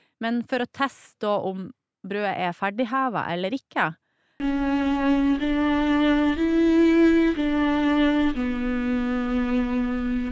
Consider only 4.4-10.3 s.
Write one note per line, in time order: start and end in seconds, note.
4.40 5.38 C#4
5.39 6.37 D4
6.37 7.35 E4
7.36 8.34 D4
8.34 10.31 B3